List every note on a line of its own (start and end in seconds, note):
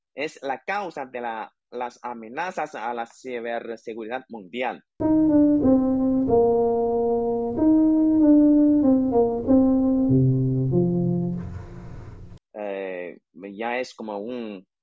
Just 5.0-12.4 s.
5.00 5.28 D#4
5.28 5.60 D4
5.62 6.26 C4
6.28 7.55 A#3
7.57 8.19 D#4
8.19 8.82 D4
8.82 9.11 C4
9.11 9.43 A#3
9.47 10.09 C4
10.09 10.71 C3
10.71 11.35 F3